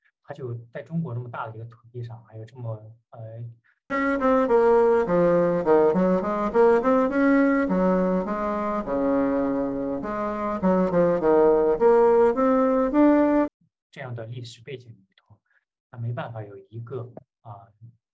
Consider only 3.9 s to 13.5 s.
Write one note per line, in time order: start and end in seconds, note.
3.90 4.19 C#4
4.19 4.47 C4
4.47 5.06 A#3
5.06 5.64 F3
5.64 5.93 D#3
5.93 6.21 F#3
6.21 6.51 G#3
6.52 6.81 A#3
6.82 7.09 C4
7.09 7.67 C#4
7.68 8.25 F#3
8.25 8.83 G#3
8.85 10.01 C#3
10.01 10.60 G#3
10.61 10.90 F#3
10.91 11.20 F3
11.20 11.78 D#3
11.78 12.34 A#3
12.34 12.91 C4
12.91 13.48 D4